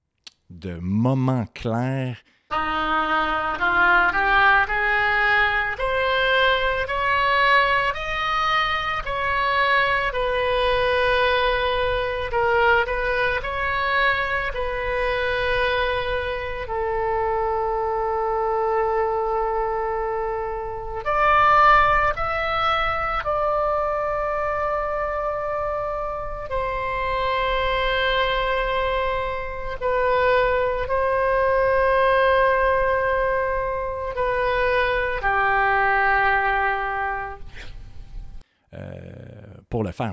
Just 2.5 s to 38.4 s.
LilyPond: \new Staff \with { instrumentName = "oboe" } { \time 4/4 \tempo 4 = 55 dis'4 f'8 g'8 gis'4 c''4 | cis''4 dis''4 cis''4 b'4~ | b'4 ais'8 b'8 cis''4 b'4~ | b'4 a'2.~ |
a'4 d''4 e''4 d''4~ | d''2 c''2~ | c''4 b'4 c''2~ | c''4 b'4 g'2 | }